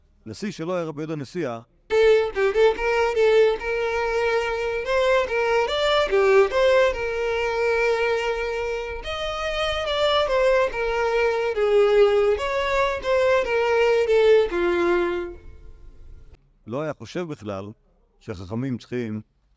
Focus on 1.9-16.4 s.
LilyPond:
\new Staff \with { instrumentName = "violin" } { \time 4/4 \tempo 4 = 143 a'4 g'8 a'8 ais'4 a'4 | ais'2. c''4 | ais'4 d''4 g'4 c''4 | ais'1~ |
ais'4 dis''2 d''4 | c''4 ais'2 gis'4~ | gis'4 cis''4. c''4 ais'8~ | ais'4 a'4 f'2 | }